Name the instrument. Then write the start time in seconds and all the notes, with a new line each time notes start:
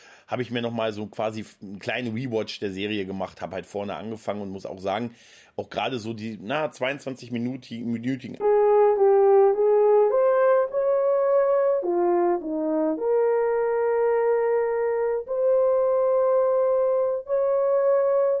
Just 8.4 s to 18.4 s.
horn
8.40 G#4
8.96 G4
9.54 G#4
10.10 C5
10.70 C#5
11.82 F4
12.41 D#4
12.97 A#4
15.26 C5
17.26 C#5